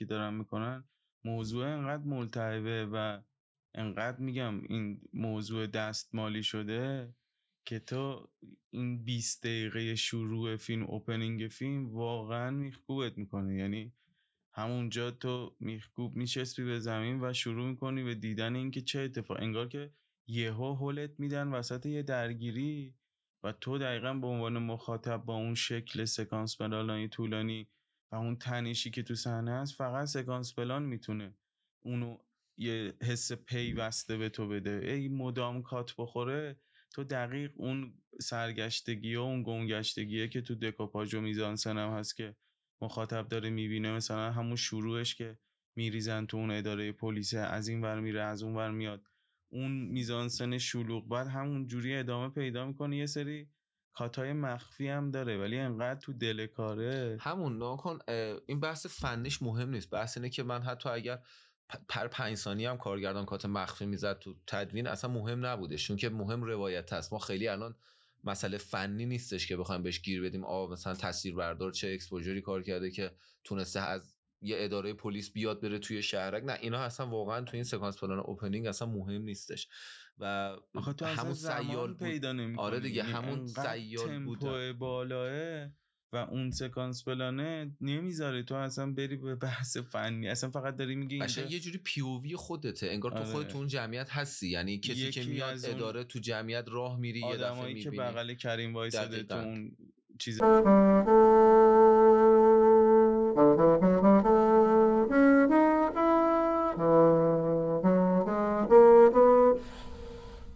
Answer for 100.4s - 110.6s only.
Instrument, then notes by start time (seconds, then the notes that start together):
bassoon
100.40 A3
100.63 G3
101.04 A3
103.35 D3
103.56 E3
103.81 F#3
104.01 G3
104.22 A3
105.08 C#4
105.48 D#4
105.95 E4
106.76 E3
107.82 F#3
108.24 G#3
108.68 A#3
109.12 B3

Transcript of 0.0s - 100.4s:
دارن می‌کنن موضوع انقدر ملتهبه و انقدر میگم این موضوع دستمالی شده که تو این 20 دقیقه شروع فیلم اوپنینگ فیلم واقعا میخکوبت می‌کنه. یعنی همونجا تو میخکوب میچسبی به زمین و شروع می‌کنی به دیدن اینکه چه اتفاق انگار که یهو هولت میدن وسط یه درگیری. و تو دقیقا به عنوان مخاطب با اون شکل سکانس پلانی طولانی و اون تنشی که تو صحنه هست فقط سکانس پلان می‌تونه اونو یه حس پیوسته به تو بده. ای مدام کات بخوره تو دقیق اون سرگشتگی و اون گمگشتگیه که تو دکوپاژ و میزانسن هم هست که مخاطب داره می‌بینه. مثلا همون شروعش که میریزن تو اون اداره پلیس از این ور میره از اون ور میاد. اون میزانسن شلوغ بعد همون جوری ادامه پیدا می‌کنه. یه سری کاتای مخفی هم داره ولی انقدر تو دل کاره. همون ناکن این بحث فنیش مهم نیست. بحث اینه که من حتی اگر پر پنج ثانیه هم کارگردان کات مخفی می‌زد تو تدوین اصلا مهم نبوده چون که مهم روایت هست. ما خیلی الان مسئله فنی نیستش که بخوایم بهش گیر بدیم. آ مثلا تصویربردار چه exposure ی کار کرده که تونسته از یه اداره پلیس بیاد بره توی شهرک نه اینا اصلا واقعا توی این سکانس پلان opening اصلا مهم نیستش. و تو همون سیال پیدا نمی‌کنی. آره دیگه یعنی همون سیال بود بالاه و اون سکانس پلانه نمی‌ذاره تو اصلا بری به بحث فنی. اصلا فقط داری میگی اینجا یه جوری POV ی خودته. انگار تو آره. خودت تو اون جمعیت هستی. یعنی کسی که میاد اداره تو جمعیت راه میری یه دفعه آدمایی که می‌بینی. بغل کریم وایساده تو. اون چیز